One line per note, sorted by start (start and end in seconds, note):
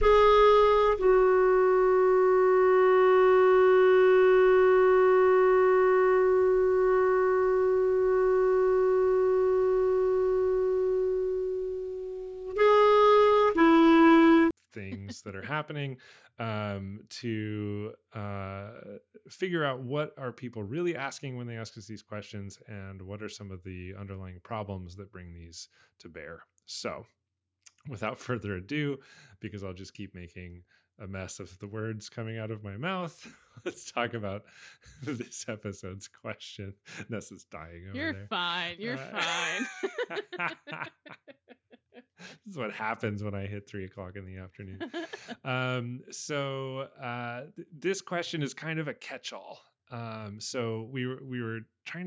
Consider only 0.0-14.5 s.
0.00 0.97 G#4
0.98 12.56 F#4
12.56 13.53 G#4
13.55 14.51 E4